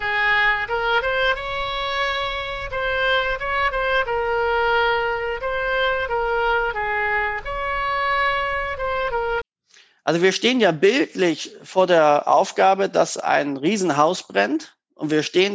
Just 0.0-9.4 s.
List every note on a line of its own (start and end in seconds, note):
0.00 0.67 G#4
0.68 1.01 A#4
1.01 1.35 C5
1.35 2.70 C#5
2.71 3.38 C5
3.39 3.71 C#5
3.71 4.05 C5
4.06 5.41 A#4
5.41 6.08 C5
6.08 6.74 A#4
6.74 7.41 G#4
7.44 8.77 C#5
8.77 9.11 C5
9.11 9.42 A#4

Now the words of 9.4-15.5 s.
Also wir stehen ja bildlich vor der Aufgabe, dass ein Riesenhaus brennt und wir stehen